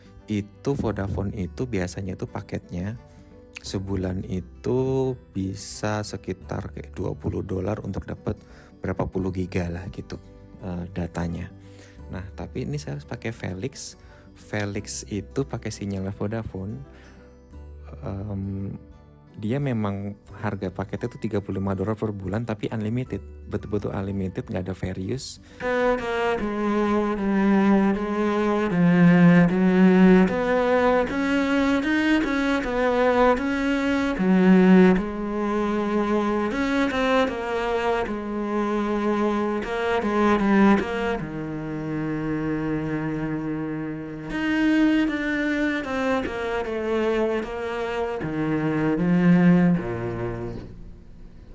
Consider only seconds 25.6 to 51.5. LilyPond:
\new Staff \with { instrumentName = "cello" } { \time 4/4 \tempo 4 = 77 b8 ais8 gis4 g4 gis4 | f4 fis4 b4 cis'4 | dis'8 cis'8 b4 cis'4 fis4 | gis2 cis'8 c'8 ais4 |
gis2 ais8 gis8 g8 ais8 | dis1 | dis'4 d'4 c'8 ais8 a4 | ais4 dis4 f4 ais,4 | }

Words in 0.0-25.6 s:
Itu Vodafone itu biasanya itu paketnya sebulan itu bisa sekitar kayak 20 dolar untuk dapat berapa puluh giga lah gitu uh, datanya. Nah, tapi ini saya harus pakai Felix. Felix itu pakai sinyal Vodafone. Um, dia memang harga paketnya itu 35 dolar per bulan tapi unlimited betul-betul unlimited nggak ada various